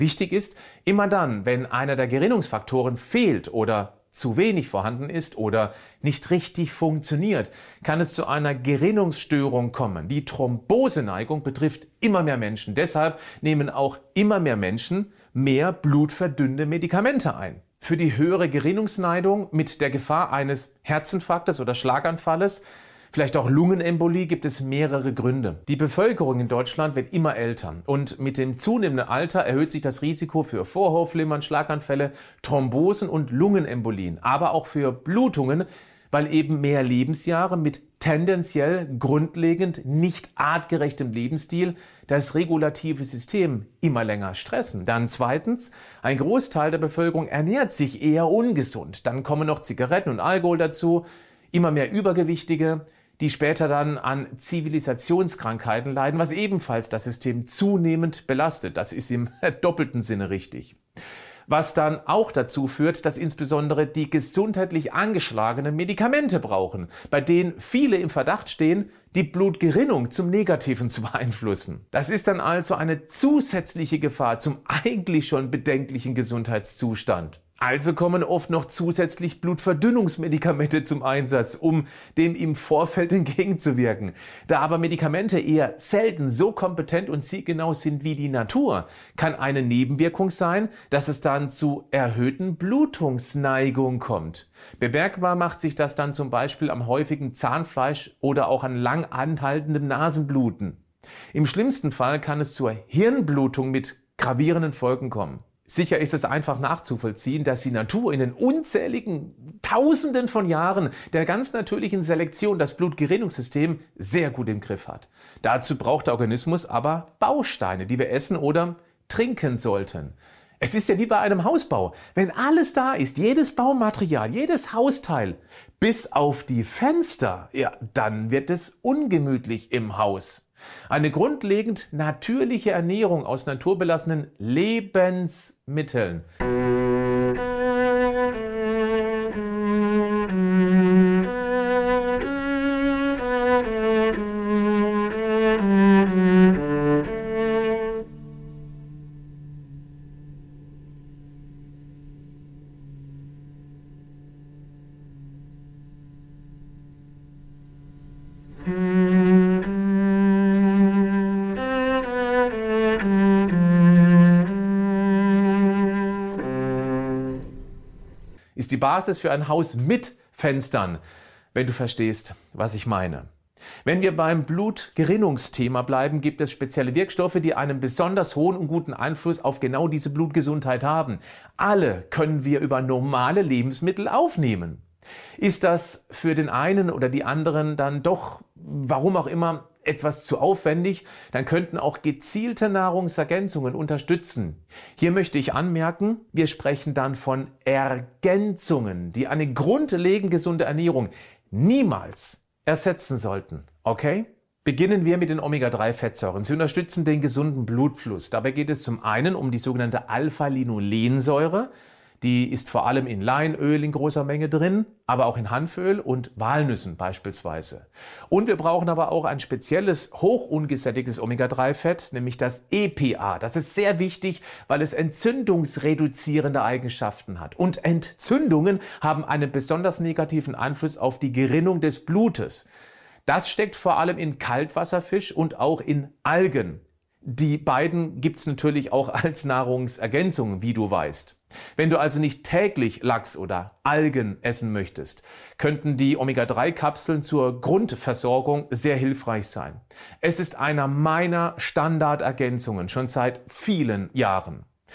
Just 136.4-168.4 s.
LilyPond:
\new Staff \with { instrumentName = "cello" } { \time 4/4 \tempo 4 = 62 b,4 b4 a4 gis4 | fis4 b4 cis'4 b8 a8 | gis4 a8 g8 fis8 d8 a4 | d1~ |
d1~ | d2. fis4 | g2 c'8 b8 a8 g8 | f4 g2 c4 | }